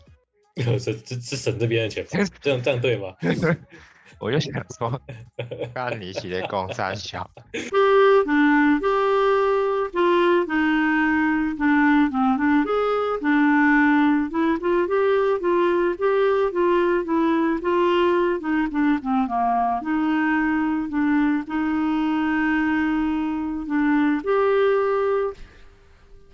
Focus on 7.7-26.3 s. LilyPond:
\new Staff \with { instrumentName = "clarinet" } { \time 4/4 \tempo 4 = 109 g'4 d'4 g'2 | f'4 dis'2 d'4 | c'8 d'8 gis'4 d'2 | e'8 f'8 g'4 f'4 g'4 |
f'4 e'4 f'4. dis'8 | d'8 c'8 ais4 dis'2 | d'4 dis'2.~ | dis'4 d'4 g'2 | }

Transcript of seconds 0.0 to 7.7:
是是是省这边的钱？这样这样对吗？我就想说，干你写的工三小，